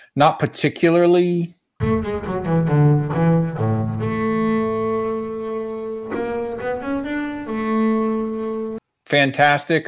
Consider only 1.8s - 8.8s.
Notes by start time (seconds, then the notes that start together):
1.81 A3
2.03 G#3
2.26 F#3
2.45 E3
2.68 D3
3.13 E3
3.57 A2
4.00 A3
6.14 A#3
6.60 B3
6.81 C#4
7.04 D4
7.46 A3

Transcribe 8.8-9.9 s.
fantastic.